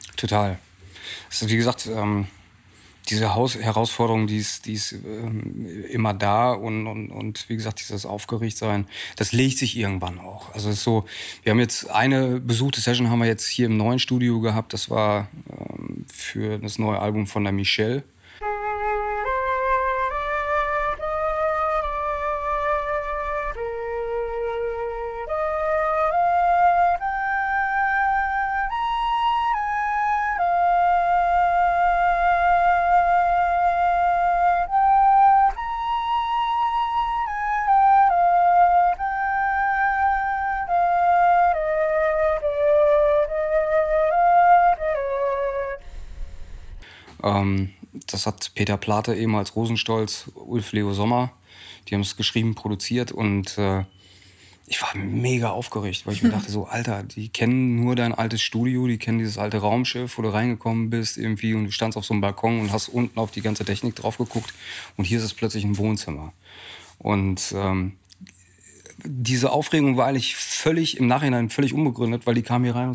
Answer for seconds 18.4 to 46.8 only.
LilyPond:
\new Staff \with { instrumentName = "flute" } { \time 4/4 \tempo 4 = 70 gis'4 c''4 d''4 dis''4 | d''2 ais'2 | dis''4 f''4 g''2 | ais''4 gis''4 f''2~ |
f''2. g''4 | ais''2 gis''8 g''8 f''4 | g''2 f''4 dis''4 | d''4 dis''4 f''8. dis''16 cis''4 | }